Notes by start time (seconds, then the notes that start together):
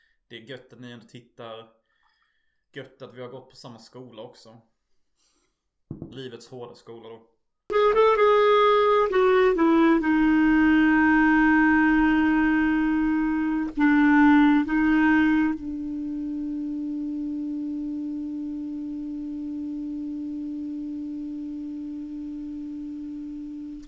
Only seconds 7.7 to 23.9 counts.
7.70 G#4
7.93 A4
8.16 G#4
9.10 F#4
9.55 E4
10.00 D#4
13.76 D4
14.65 D#4
15.54 D4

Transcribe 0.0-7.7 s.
Det är gött att ni ändå tittar. Gött att vi har gått på samma skola också. Livets hårda skola då.